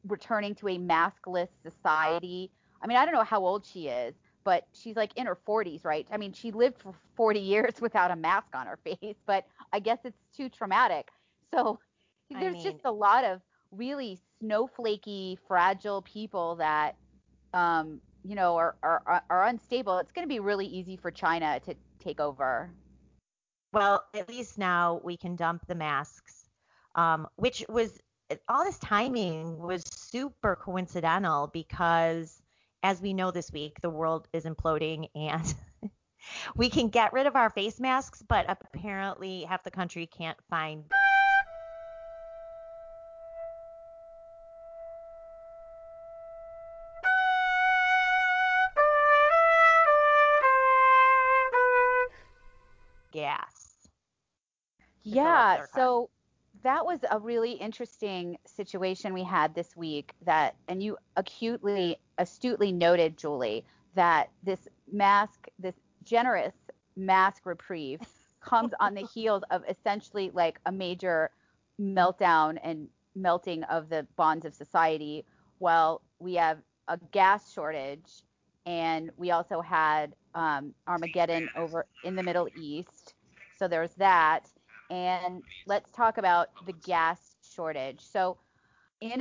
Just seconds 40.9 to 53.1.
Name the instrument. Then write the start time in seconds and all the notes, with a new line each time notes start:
trumpet
40.90 G5
41.45 E5
47.03 F#5
48.76 D5
49.30 E5
49.85 D5
50.42 C5
51.52 B4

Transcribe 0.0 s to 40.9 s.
returning to a maskless society. I mean i don't know how old she is but she's like in her 40s right? I mean she lived for 40 years without a mask on her face but i guess it's too traumatic. So I there's mean- just a lot of really snowflakey fragile people that um, you know, are, are, are unstable, it's going to be really easy for China to take over. Well, at least now we can dump the masks, um, which was all this timing was super coincidental because, as we know this week, the world is imploding and we can get rid of our face masks, but apparently half the country can't find